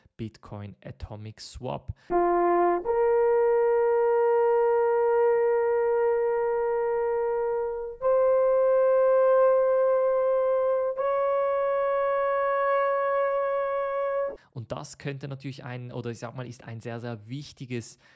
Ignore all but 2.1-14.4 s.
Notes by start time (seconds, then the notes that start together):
2.10 F4
2.84 A#4
8.01 C5
10.97 C#5